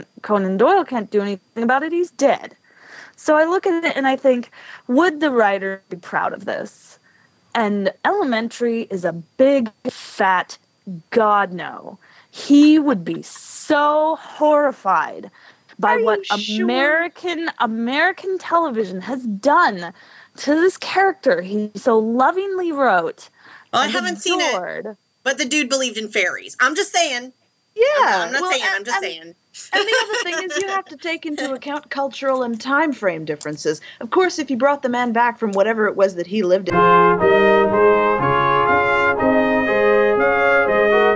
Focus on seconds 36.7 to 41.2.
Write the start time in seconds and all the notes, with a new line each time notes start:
36.70 F3 F4 G#4 C5
37.18 G3 D#4 A#4 D#5
37.69 G#3 G#4 C5
38.18 C#3 F4 C#5
38.66 C#4 F5
39.16 C4 D#4 D#5
39.66 G#3 G#4 C5
40.16 C#4 C#5 F5
40.64 G#3 C5 D#5
40.91 F#4 A#4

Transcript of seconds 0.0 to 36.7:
Conan Doyle can't do anything about it. He's dead. So I look at it and I think, would the writer be proud of this? And Elementary is a big fat God no. He would be so horrified by Are what sure? American American television has done to this character he so lovingly wrote. Well, I haven't seen it, but the dude believed in fairies. I'm just saying. yeah, I'm not well, saying. I'm just and- saying. And the other thing is, you have to take into account cultural and time frame differences. Of course, if you brought the man back from whatever it was that he lived